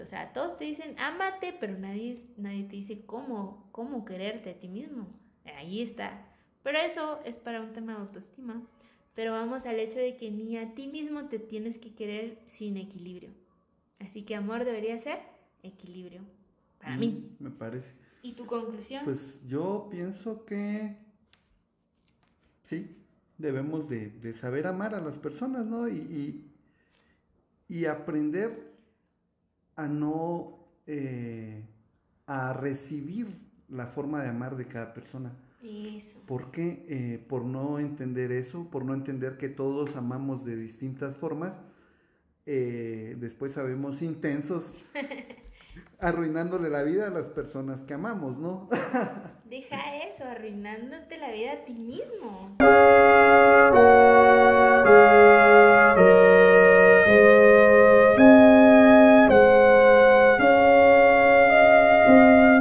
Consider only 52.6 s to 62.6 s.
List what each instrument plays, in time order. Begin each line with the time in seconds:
52.60 tuba C#4, trombone G#4, horn C#5, trumpet F5
53.72 tuba A#3, trombone F#4, trumpet F#5
54.84 tuba G#3, trombone G#4, trumpet F5
55.96 tuba F#3, trombone A#4, trumpet D#5
57.05 tuba G#3, trombone G#4, horn C5
58.16 tuba C4, horn D#5, trumpet G#5
59.28 tuba G#3, horn C5, trumpet F#5
60.38 tuba C#4, horn C#5, trumpet F5
61.49 horn D#5
62.06 tuba C4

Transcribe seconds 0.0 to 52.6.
O sea, todos te dicen, ámate, pero nadie, nadie te dice cómo, cómo quererte a ti mismo. Ahí está. Pero eso es para un tema de autoestima. Pero vamos al hecho de que ni a ti mismo te tienes que querer sin equilibrio. Así que amor debería ser equilibrio. Para mí. Me parece. ¿Y tu conclusión? Pues yo pienso que sí, debemos de, saber amar a las personas, ¿no? Y, y, aprender a no, eh, a recibir la forma de amar de cada persona. Eso. ¿Por qué? Eh, por no entender eso, por no entender que todos amamos de distintas formas, eh, después sabemos intensos, arruinándole la vida a las personas que amamos, ¿no? Deja eso, arruinándote la vida a ti mismo.